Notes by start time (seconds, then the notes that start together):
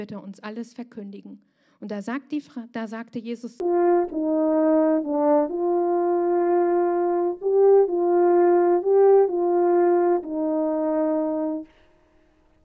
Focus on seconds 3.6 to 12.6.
3.60 F4
4.11 D#4
5.03 D4
5.49 F4
7.41 G4
7.88 F4
8.82 G4
9.28 F4
10.22 D#4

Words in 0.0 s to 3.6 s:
wird er uns alles verkündigen. Und da, sagt die, da sagte Jesus